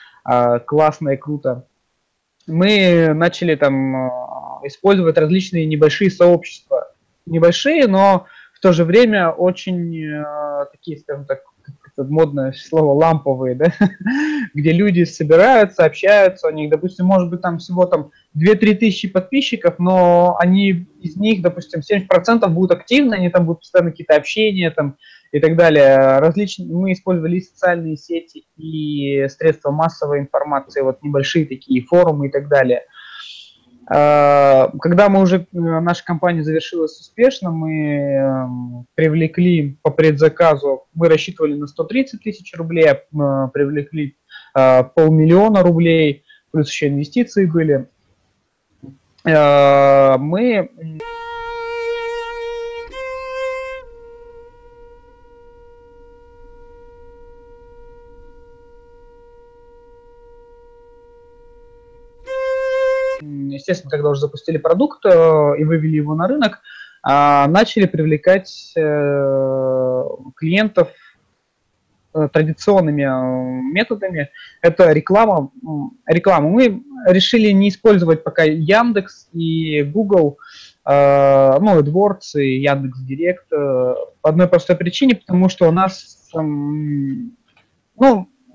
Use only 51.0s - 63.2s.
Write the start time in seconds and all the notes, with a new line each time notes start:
51.00 A#4
52.91 C5
53.82 A#4
62.26 C5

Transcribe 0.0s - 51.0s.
э, классно и круто. Мы начали там э, использовать различные небольшие сообщества. Небольшие, но в то же время очень э, такие, скажем так, это модное слово ламповые, да, где люди собираются, общаются, у них, допустим, может быть там всего там 2-3 тысячи подписчиков, но они из них, допустим, 70% будут активны, они там будут постоянно какие-то общения там и так далее. Различные, мы использовали и социальные сети, и средства массовой информации, вот небольшие такие форумы и так далее. А, когда мы уже, э, наша компания завершилась успешно, мы эм, привлекли по предзаказу, мы рассчитывали на 130 тысяч рублей, а, привлекли а, полмиллиона рублей, плюс еще инвестиции были. Мы,